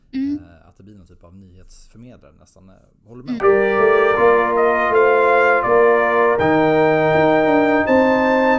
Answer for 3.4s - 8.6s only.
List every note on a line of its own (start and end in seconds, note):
3.40 3.78 G3
3.40 4.14 G4
3.40 4.91 A#4
3.40 4.53 D5
3.78 4.15 A3
4.16 4.89 A#3
4.16 6.38 F4
4.56 4.93 D#5
4.89 5.63 A3
4.89 5.64 C5
4.89 5.62 F5
5.62 6.38 A#3
5.62 7.86 A#4
5.62 6.36 D5
6.38 7.13 D#3
6.38 8.59 D#4
6.38 7.86 G5
7.14 7.46 D#4
7.46 7.83 D4
7.86 8.59 C4
7.86 8.59 C5
7.86 8.59 A5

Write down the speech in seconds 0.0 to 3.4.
Mm. Eh, att det blir någon typ av nyhetsförmedlare nästan. Håller du med mm.